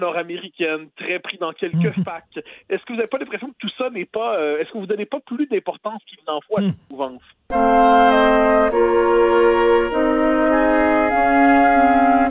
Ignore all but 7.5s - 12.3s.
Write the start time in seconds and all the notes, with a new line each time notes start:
7.50 A3 C4 C5 F5
8.10 D#5
8.70 A#3 F4 A#4 C#5
9.90 C4 D#4 D#5
10.50 G#4
11.08 C#4 F5
11.74 C4